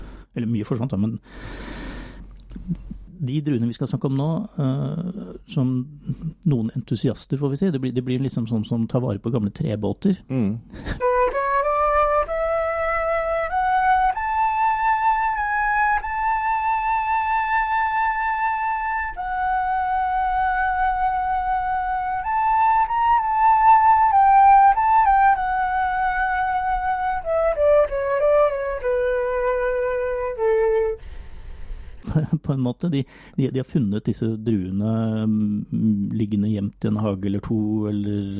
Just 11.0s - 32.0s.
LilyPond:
\new Staff \with { instrumentName = "flute" } { \time 4/4 \tempo 4 = 96 b'8 cis''8 d''4 e''2 | fis''4 a''2 gis''4 | a''1~ | a''4 fis''2.~ |
fis''2 a''4 ais''8 a''8~ | a''4 g''4 a''8 g''8 fis''4~ | fis''2 e''8 d''8 cis''8 d''8 | cis''8 b'2~ b'8 a'4 | }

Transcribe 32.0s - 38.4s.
på en måte. De, de, de har funnet disse druene um, liggende gjemt i en hage eller to, eller